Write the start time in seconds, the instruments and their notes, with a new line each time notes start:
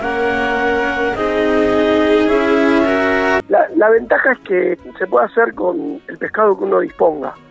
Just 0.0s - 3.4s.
0.00 double bass A#3, cello C#4, violin A#4, clarinet F#5
1.15 double bass C4, cello D#4, violin G#4, clarinet D#5
2.27 double bass C#4, cello E4, clarinet E5
2.85 cello F#4, violin A#4